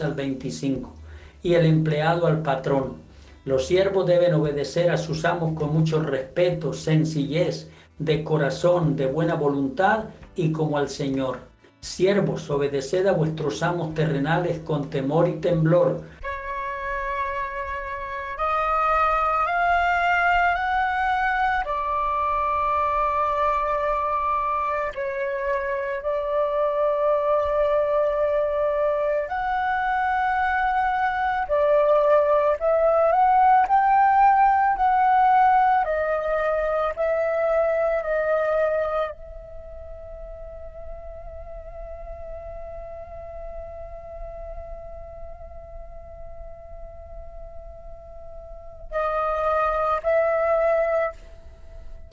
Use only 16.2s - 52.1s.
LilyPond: \new Staff \with { instrumentName = "flute" } { \time 4/4 \tempo 4 = 55 cis''2 dis''4 f''4 | fis''4 d''2. | cis''4 d''2. | fis''2 d''4 e''8 fis''8 |
g''4 fis''4 dis''4 e''4 | dis''4 e''2.~ | e''1~ | e''2 dis''4 e''4 | }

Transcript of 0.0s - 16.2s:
al 25. Y el empleado al patrón. Los siervos deben obedecer a sus amos con mucho respeto, sencillez, de corazón, de buena voluntad y como al Señor. Siervos, obedeced a vuestros amos terrenales con temor y temblor,